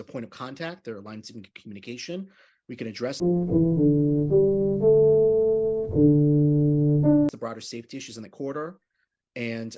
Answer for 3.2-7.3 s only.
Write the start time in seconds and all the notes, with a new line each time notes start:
3.20 F3
3.50 E3
3.76 D3
4.30 G3
4.80 A3
5.94 D3
7.03 D4